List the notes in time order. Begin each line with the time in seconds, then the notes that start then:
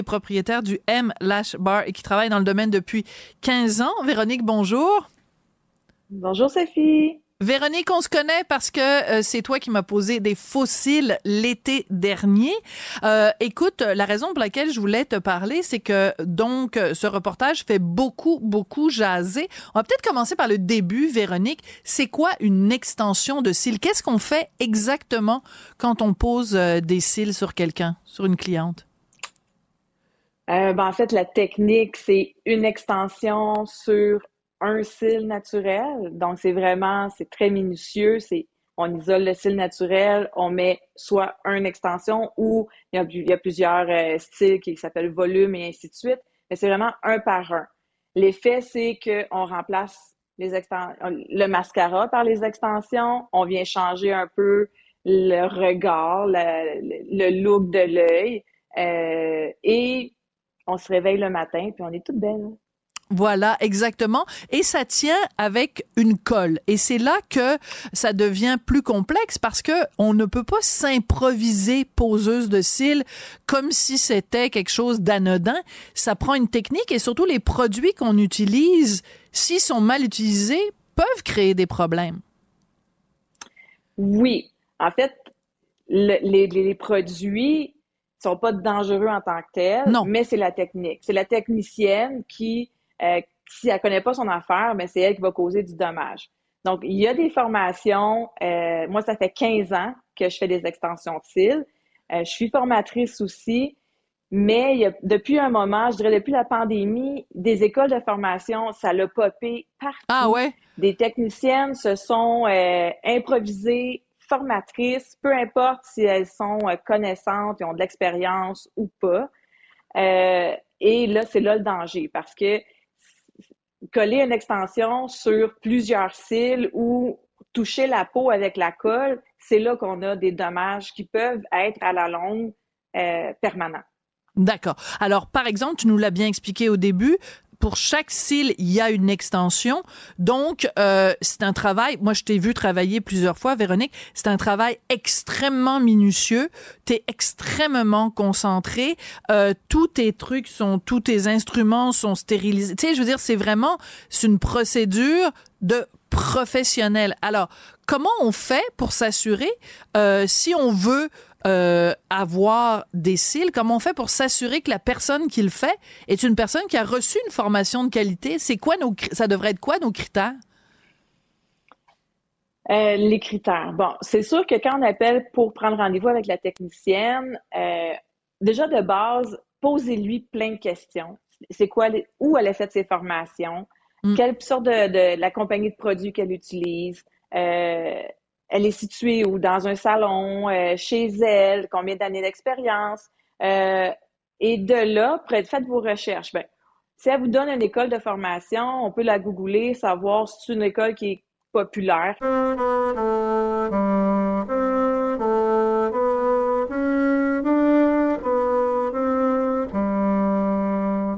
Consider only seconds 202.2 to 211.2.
202.21 C4
202.56 B3
202.95 A3
203.70 G3
204.47 C4
205.18 A3
205.91 B3
206.69 C#4
207.43 D4
208.22 B3
208.91 C4
209.72 G3